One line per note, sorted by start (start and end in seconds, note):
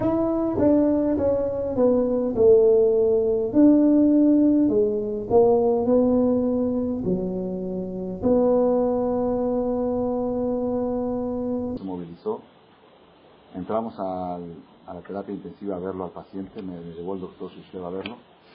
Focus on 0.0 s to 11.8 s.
0.00 0.57 E4
0.58 1.17 D4
1.17 1.75 C#4
1.75 2.34 B3
2.35 3.52 A3
3.52 4.68 D4
4.68 5.27 G#3
5.29 5.85 A#3
5.85 7.03 B3
7.04 8.21 F#3
8.22 11.75 B3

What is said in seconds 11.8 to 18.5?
se movilizó. Entramos a la terapia intensiva a verlo al paciente, me llevó el doctor usted a verlo,